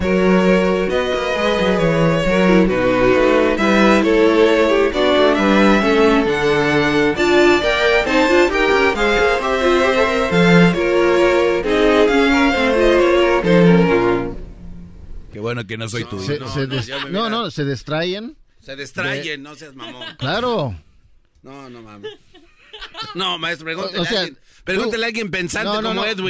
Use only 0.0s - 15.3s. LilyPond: <<
  \new Staff \with { instrumentName = "violin" } { \time 4/4 \tempo 4 = 134 cis''2 dis''2 | cis''2 b'2 | e''4 cis''2 d''4 | e''2 fis''2 |
a''4 g''4 a''4 g''4 | f''4 e''2 f''4 | cis''2 dis''4 f''4~ | f''8 dis''8 cis''4 c''8 ais'4. | }
  \new Staff \with { instrumentName = "violin" } { \time 4/4 ais'2 b'2~ | b'4 ais'4 fis'2 | b'4 a'4. g'8 fis'4 | b'4 a'2. |
d''2 c''4 ais'4 | c''1 | ais'2 gis'4. ais'8 | c''4. ais'8 a'4 f'4 | }
  \new Staff \with { instrumentName = "viola" } { \time 4/4 fis'2. gis'4~ | gis'4 fis'8 e'8 dis'2 | e'2. d'4~ | d'4 cis'4 d'2 |
f'4 ais'4 dis'8 f'8 g'4 | gis'4 g'8 f'8 g'16 a'16 ais'8 a'4 | f'2 dis'4 cis'4 | c'8 f'4. dis'8 cis'4. | }
  \new Staff \with { instrumentName = "cello" } { \time 4/4 fis2 b8 ais8 gis8 fis8 | e4 fis4 b,4 a4 | g4 a2 b8 a8 | g4 a4 d2 |
d'4 ais4 c'8 d'8 dis'8 cis'8 | gis8 ais8 c'2 f4 | ais2 c'4 cis'4 | a4 ais4 f4 ais,4 | }
>>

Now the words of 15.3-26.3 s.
Qué bueno que no soy tu no, no, se distraen. Se distraen, no seas mamón. Claro. No, no mames. No, maestro, pregúntele, a alguien pensante como Edwin.